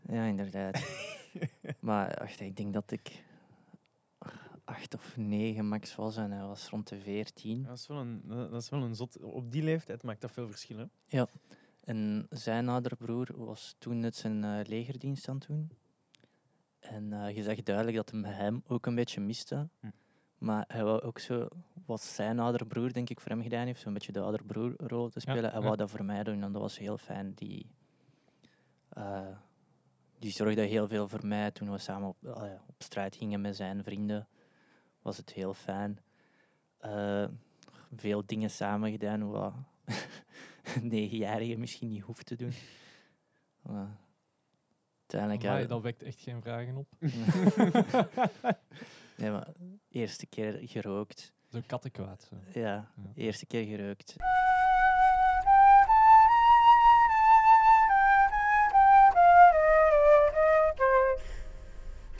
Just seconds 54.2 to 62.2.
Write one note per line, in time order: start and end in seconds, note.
54.20 55.42 F#5
55.44 55.85 G5
55.87 56.27 A5
56.27 57.08 A#5
57.08 57.88 A5
57.88 58.29 G5
58.30 58.71 G#5
58.72 59.13 G5
59.14 59.52 F5
59.52 59.91 D#5
59.91 60.32 D5
60.32 60.73 D#5
60.78 61.19 C5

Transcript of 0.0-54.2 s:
ja, inderdaad. maar wacht, ik denk dat ik acht of negen max was en hij was rond de veertien. Dat is wel een, dat is wel een zot... Op die leeftijd maakt dat veel verschil, hè? En zijn oudere broer was toen net zijn eh, legerdienst aan het doen. En eh, je zag duidelijk dat hem hem ook een beetje miste. Hm. Maar hij wou ook zo, wat zijn oudere broer denk ik voor hem gedaan heeft, zo'n beetje de oudere broerrol te spelen. hij ja. wou dat voor mij doen en dat was heel fijn. Die, eh, die zorgde heel veel voor mij toen we samen op, eh, op straat gingen met zijn vrienden. Was het heel fijn. Eh, veel dingen samen gedaan wat een negenjarige misschien niet hoeft te doen. Maar uiteindelijk... Amai, ja, dat wekt echt geen vragen op. nee, maar eerste keer gerookt. Zo kattenkwaad. Zo. Ja, Ja. eerste keer gerookt.